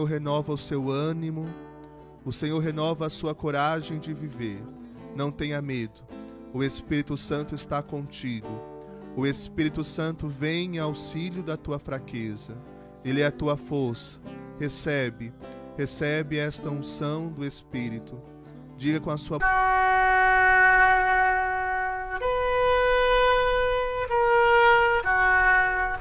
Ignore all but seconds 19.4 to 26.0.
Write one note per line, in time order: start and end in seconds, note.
19.40 22.20 F#4
22.20 24.07 B4
24.09 25.02 A#4
25.03 25.97 F#4